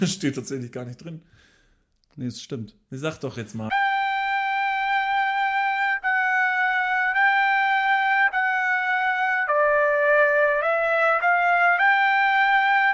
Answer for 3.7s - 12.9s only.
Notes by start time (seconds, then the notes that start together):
3.70 G5
6.02 F#5
7.14 G5
8.32 F#5
9.47 D5
10.62 E5
11.21 F5
11.78 G5